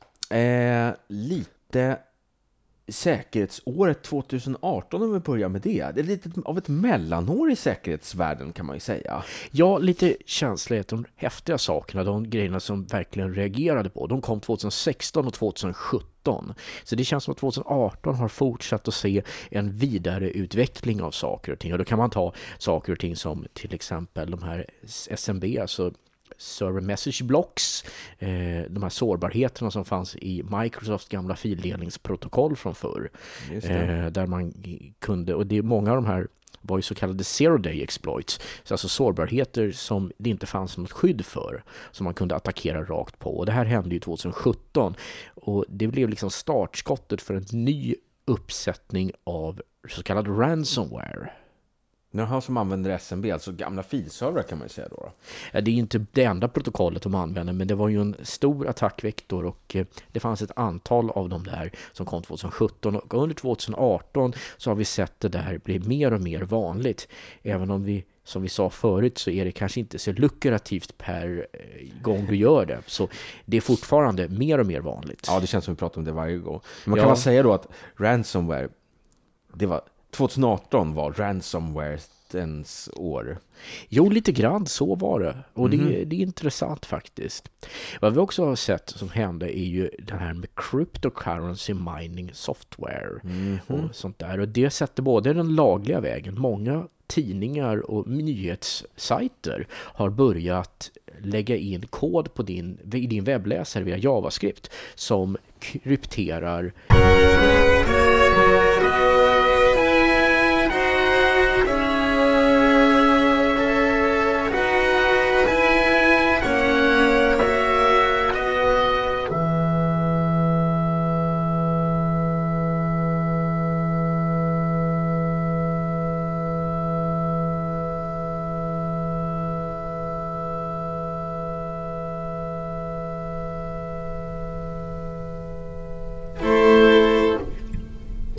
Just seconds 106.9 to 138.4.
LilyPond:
<<
  \new Staff \with { instrumentName = "oboe" } { \time 4/4 \tempo 4 = 63 fis''4 cis''4 dis''4 gis''4 | fis''4 e''2. | fis''4 gis''4 fis''4 e''4 | dis''4 e''2.~ |
e''1~ | e''1~ | e''1~ | e''2. c''4 | }
  \new Staff \with { instrumentName = "violin" } { \time 4/4 ais'8 b'8 cis''8 ais'8 b'2 | c''4 cis''2. | b'2 cis''2 | b'1~ |
b'1~ | b'1~ | b'1~ | b'2. a'4 | }
  \new Staff \with { instrumentName = "cello" } { \time 4/4 cis'4 fis'2 e'4 | fis'4 gis'2 a'4 | fis'4 e'4 cis'4 fis'4~ | fis'4 gis'2.~ |
gis'1~ | gis'1~ | gis'1~ | gis'2. e'4 | }
  \new Staff \with { instrumentName = "double bass" } { \time 4/4 fis8 gis8 ais8 fis8 b4 e'4 | dis'4 cis'2. | dis'4 e'4 ais2 | b4 e2.~ |
e1~ | e1~ | e1~ | e2. a4 | }
>>